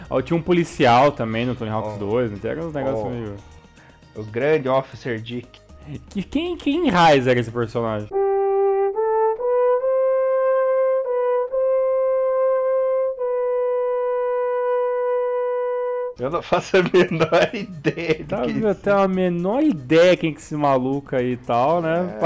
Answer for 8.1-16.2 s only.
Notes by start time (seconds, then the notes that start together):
8.11 G4
8.93 A4
9.39 B4
9.80 C5
11.04 B4
11.50 C5
13.17 B4